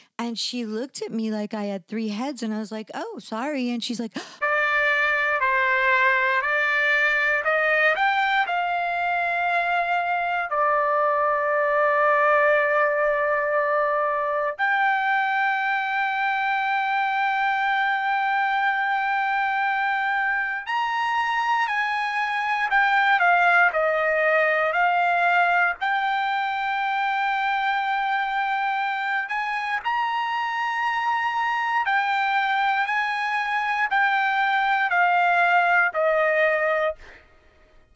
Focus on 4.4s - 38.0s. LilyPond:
\new Staff \with { instrumentName = "trumpet" } { \time 4/4 \tempo 4 = 59 d''4 c''4 d''4 dis''8 g''8 | f''2 d''2~ | d''2 g''2~ | g''1 |
ais''4 gis''4 g''8 f''8 dis''4 | f''4 g''2.~ | g''8 gis''8 ais''2 g''4 | gis''4 g''4 f''4 dis''4 | }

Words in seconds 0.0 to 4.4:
and she looked at me like I had three heads, and I was like, "Oh, sorry." And she's like,